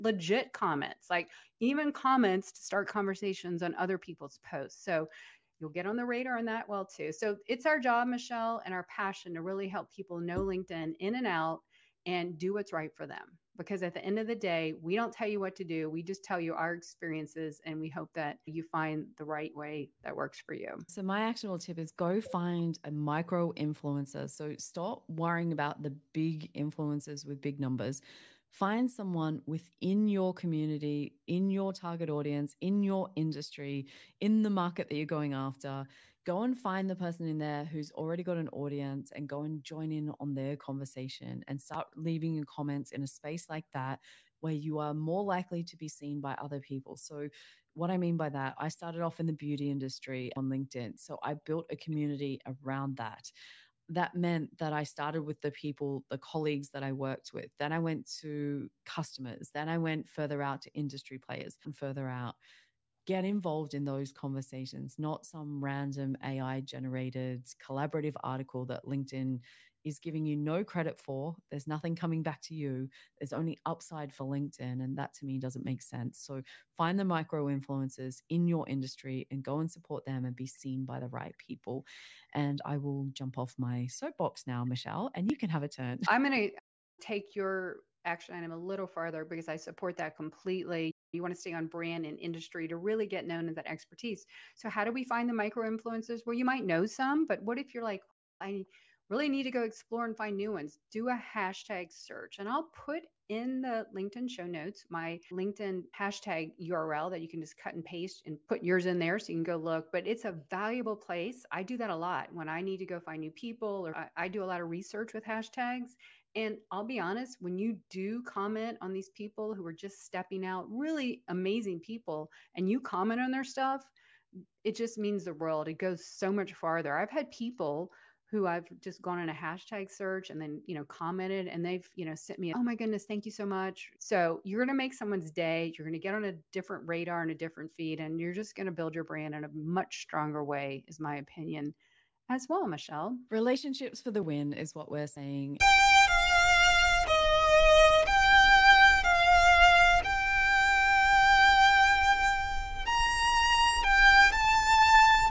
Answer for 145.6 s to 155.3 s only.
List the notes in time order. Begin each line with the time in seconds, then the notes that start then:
145.60 G5
146.07 F5
147.07 D#5
148.06 G5
149.03 F5
150.04 G5
152.85 A#5
153.83 G5
154.32 A5